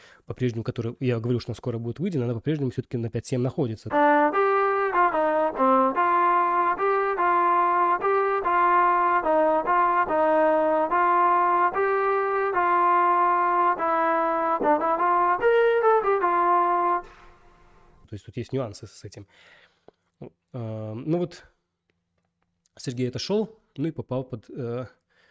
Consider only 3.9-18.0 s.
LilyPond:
\new Staff \with { instrumentName = "trombone" } { \time 4/4 \tempo 4 = 146 d'4 g'4. f'8 dis'4 | c'4 f'2 g'4 | f'2 g'4 f'4~ | f'4 dis'4 f'4 dis'4~ |
dis'4 f'2 g'4~ | g'4 f'2. | e'2 d'8 e'8 f'4 | ais'4 a'8 g'8 f'2 | }